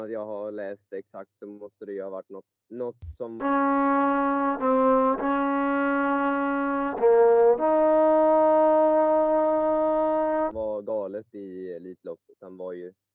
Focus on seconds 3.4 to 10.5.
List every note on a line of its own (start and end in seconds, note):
3.40 4.59 C#4
4.59 5.18 C4
5.19 6.97 C#4
6.98 7.58 A#3
7.58 10.51 D#4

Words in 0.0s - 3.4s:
att jag har läst exakt så måste det ju ha varit något, något som